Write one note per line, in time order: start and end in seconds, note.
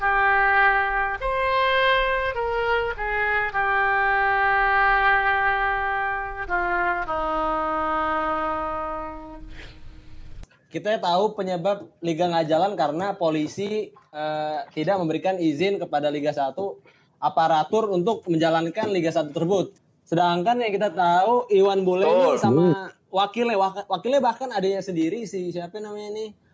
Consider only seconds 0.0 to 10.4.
0.00 1.18 G4
1.20 2.34 C5
2.34 2.93 A#4
2.97 3.52 G#4
3.52 6.47 G4
6.48 7.05 F4
7.05 9.41 D#4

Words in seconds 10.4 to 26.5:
Kita tahu penyebab liga nggak jalan karena polisi eh, tidak memberikan izin kepada Liga 1 aparatur untuk menjalankan Liga 1 tersebut. Sedangkan yang kita tahu Iwan Bule ini Betul. sama wakilnya wak- wakilnya bahkan adanya sendiri si siapa namanya ini?